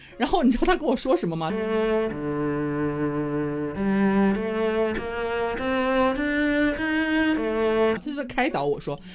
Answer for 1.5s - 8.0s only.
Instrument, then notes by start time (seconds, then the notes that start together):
cello
1.50 A3
2.11 D3
3.75 G3
4.35 A3
4.97 A#3
5.58 C4
6.16 D4
6.77 D#4
7.36 A3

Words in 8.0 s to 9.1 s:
他就在开导我说